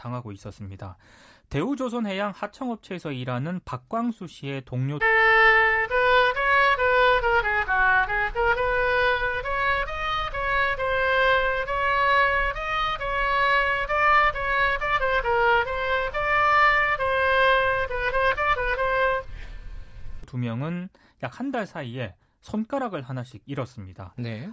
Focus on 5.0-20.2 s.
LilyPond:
\new Staff \with { instrumentName = "oboe" } { \time 4/4 \tempo 4 = 135 a'2 b'4 cis''4 | b'4 ais'8 gis'8 fis'4 gis'8 ais'8 | b'2 cis''4 dis''4 | cis''4 c''2 cis''4~ |
cis''4 dis''4 cis''2 | d''4 cis''4 d''8 c''8 ais'4 | c''4 d''2 c''4~ | c''4 b'8 c''8 d''8 b'8 c''4 | }